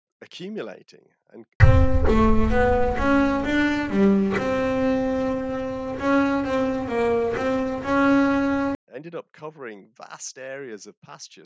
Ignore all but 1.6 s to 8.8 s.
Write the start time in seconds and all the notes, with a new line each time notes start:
1.60 C4
2.07 A3
2.50 B3
2.98 C#4
3.44 D4
3.90 G3
4.37 C4
5.99 C#4
6.44 C4
6.88 A#3
7.37 C4
7.83 C#4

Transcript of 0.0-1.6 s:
accumulating and